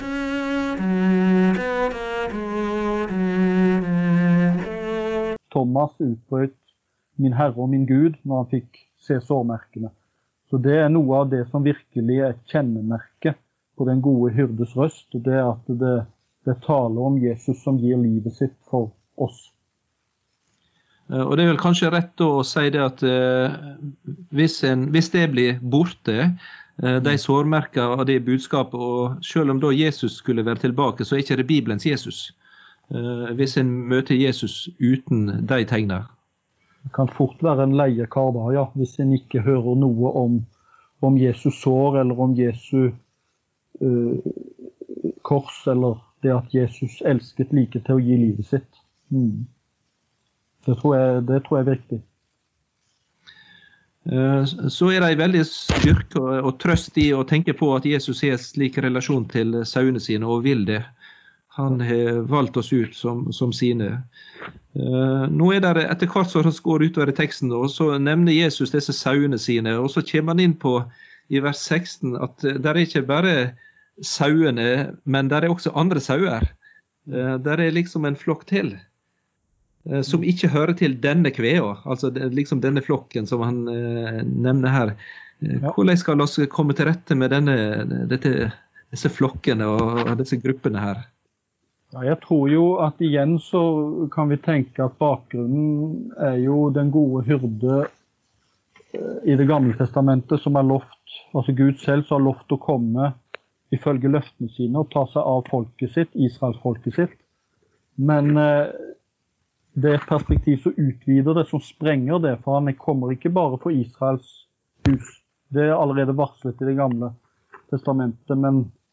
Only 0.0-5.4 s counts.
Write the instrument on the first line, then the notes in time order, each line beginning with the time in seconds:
cello
0.00 C#4
0.78 F#3
1.56 B3
1.91 A#3
2.31 G#3
3.09 F#3
3.82 F3
4.64 A3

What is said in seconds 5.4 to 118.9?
Thomas utbrøt 'Min Herre og min Gud' når han fikk se sårmerkene. Så Det er noe av det som virkelig er et kjennemerke på den gode hyrdes røst. Det er at det, det taler om Jesus som gir livet sitt for oss. Eh, og Det er vel kanskje rett å si det at eh, hvis, en, hvis, det blir borte, eh, de sårmerkene av det budskapet, og selv om da Jesus skulle være tilbake, så er ikke det Bibelens Jesus. Eh, hvis en møter Jesus uten de tegnene. Det kan fort være en leiekar da, ja, hvis en ikke hører noe om, om Jesus sår eller om Jesu uh, kors, eller det at Jesus elsket like til å gi livet sitt. Mm. Det, tror jeg, det tror jeg er viktig. Eh, så er det en veldig styrke og trøst i å tenke på at Jesus har slik relasjon til sauene sine, og vil det. Han har valgt oss ut som, som sine. Uh, nå er det Etter hvert som det går utover i teksten, og så nevner Jesus disse sauene sine. og Så kommer han inn på i vers 16 at det er ikke bare sauene, men det er også andre sauer. Det er liksom en flokk til som ikke hører til denne kvea, altså liksom denne flokken som han nevner her. Hvordan skal vi komme til rette med denne, dette, disse flokkene og disse gruppene her? Ja, jeg tror jo at igjen så kan vi tenke at bakgrunnen er jo den gode hyrde eh, i Det gamle testamentet som er lovt, altså Gud selv som har lovt å komme ifølge løftene sine og ta seg av folket sitt, israelsfolket sitt. Men eh, det er et perspektiv som utvider det, som sprenger det. For han kommer ikke bare på Israels hus. Det er allerede varslet i det gamle. testamentet, men